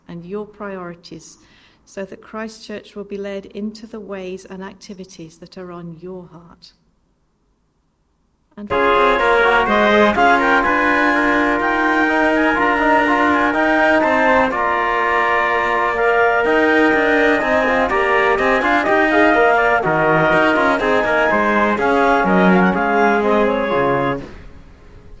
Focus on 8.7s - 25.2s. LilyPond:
<<
  \new Staff \with { instrumentName = "clarinet" } { \time 4/4 \tempo 4 = 124 cis''2 dis''4 f''8 g''8 | gis''2 g''4. gis''8 | ais''4. gis''8 g''4 a''4 | ais''2. f''4 |
g''2 gis''4 ais''4 | gis''4 g''8 f''4. dis''4~ | dis''4 gis''2 f''4 | dis''8 f''16 fis''16 f''4 dis''8 cis''4. | }
  \new Staff \with { instrumentName = "trumpet" } { \time 4/4 gis'4 ais'4 c''4 gis'8 ais'8 | b'4 ais'2.~ | ais'2. c''4 | d''1 |
dis''2. d''4 | dis''8 f''8 dis''4. d''8 ais'4~ | ais'4 gis'8 ais'8 c''4 gis'4 | ais'4 gis'2. | }
  \new Staff \with { instrumentName = "trombone" } { \time 4/4 f'4. fis'4 gis'8 f'4~ | f'2. dis'4 | f'8 dis'8 f'4 dis'2 | f'2. ais'4~ |
ais'2 dis'8 f'8 g'4~ | g'8 f'8 g'8 gis'8 ais'4 fis'4~ | fis'8 f'8 dis'2 cis'4~ | cis'2 c'4 f'4 | }
  \new Staff \with { instrumentName = "cello" } { \time 4/4 cis'8 c'8 ais4 gis4 cis'4 | d'2 dis'2 | d'2 dis'4 c'4 | ais1 |
dis'4 d'4 c'4 ais4 | c'8 d'8 dis'4 ais4 dis4 | dis'8 cis'8 c'8 ais8 gis4 cis'4 | fis4 gis2 cis4 | }
>>